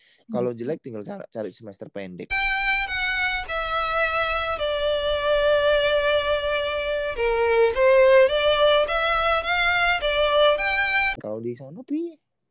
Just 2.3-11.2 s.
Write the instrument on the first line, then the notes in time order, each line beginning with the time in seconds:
violin
2.30 G5
2.87 F#5
3.48 E5
4.58 D5
7.16 A#4
7.74 C5
8.28 D5
8.87 E5
9.43 F5
10.01 D5
10.57 G5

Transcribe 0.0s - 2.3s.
Kalau jelek tinggal cari, cari semester pendek.